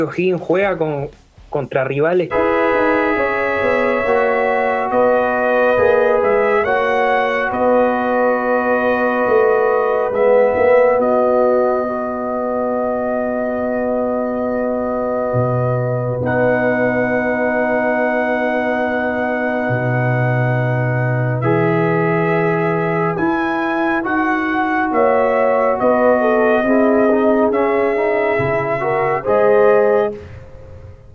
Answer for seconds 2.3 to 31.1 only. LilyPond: <<
  \new Staff \with { instrumentName = "trumpet" } { \time 4/4 \tempo 4 = 69 e''2. dis''4~ | dis''8 e''8 fis''4 dis''2~ | dis''4 e''4 dis''2~ | dis''1 |
fis''1~ | fis''2 e''2 | gis''4 fis''4 e''4 dis''4~ | dis''4 e''2 dis''4 | }
  \new Staff \with { instrumentName = "horn" } { \time 4/4 b'4 cis''2 b'4~ | b'4 cis''4 b'2~ | b'2 fis'4 b'4~ | b'1~ |
b'1~ | b'1~ | b'2 cis''4 b'8 a'8 | gis'2~ gis'8 ais'8 c''4 | }
  \new Staff \with { instrumentName = "trombone" } { \time 4/4 gis'2 fis'2 | gis'4 fis'2.~ | fis'4 b2 fis'4~ | fis'1 |
dis'1~ | dis'2 gis'2 | e'4 fis'2. | e'8 dis'8 cis'8 dis'8 e'8 fis'8 gis'4 | }
  \new Staff \with { instrumentName = "tuba" } { \time 4/4 e'8 dis'8 cis'8 b8 ais4 b4 | ais8 gis8 ais4 b2 | a4 gis8 ais8 b2~ | b2. b,4 |
b1 | b,2 e2 | e'4 dis'4 ais4 b4 | c'4 cis'4 cis4 gis4 | }
>>